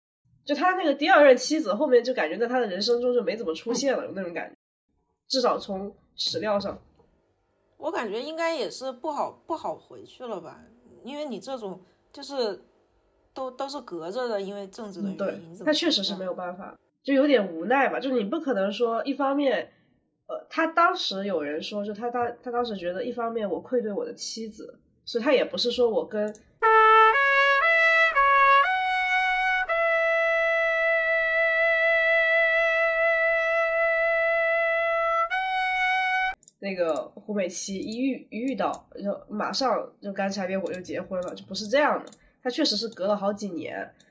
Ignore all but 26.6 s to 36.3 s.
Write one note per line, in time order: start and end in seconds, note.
26.62 27.13 A4
27.13 27.61 C#5
27.61 28.12 E5
28.14 28.63 C#5
28.63 29.65 F#5
29.68 35.30 E5
35.30 36.32 F#5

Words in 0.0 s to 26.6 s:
就他那个第二任妻子，后面就感觉在他的人生中就没怎么出现了，有那种感觉。至少从史料上，我感觉应该也是不好不好回去了吧，因为你这种就是都都是隔着的，因为政治的原因，怎么他确实是没有办法，就有点无奈吧。就你不可能说一方面，呃，他当时有人说，就他当他当时觉得一方面我愧对我的妻子，所以他也不是说我跟